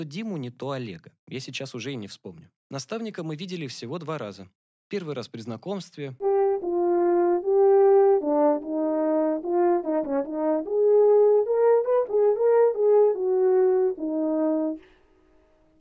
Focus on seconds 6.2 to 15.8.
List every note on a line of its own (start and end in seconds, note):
6.20 6.60 G4
6.62 7.42 F4
7.43 8.20 G4
8.20 8.61 D4
8.61 9.42 D#4
9.43 9.83 F4
9.83 10.03 D#4
10.04 10.24 C#4
10.24 10.65 D#4
10.65 11.46 G#4
11.46 11.85 A#4
11.85 12.05 B4
12.08 12.36 G#4
12.36 12.74 A#4
12.74 13.14 G#4
13.14 13.95 F#4
13.97 14.78 D#4